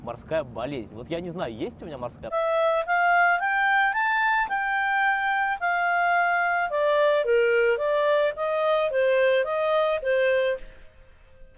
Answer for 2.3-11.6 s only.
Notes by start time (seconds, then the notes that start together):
2.30 E5
2.86 F5
3.39 G5
3.93 A5
4.48 G5
5.60 F5
6.70 D5
7.24 A#4
7.77 D5
8.36 D#5
8.90 C5
9.44 D#5
10.02 C5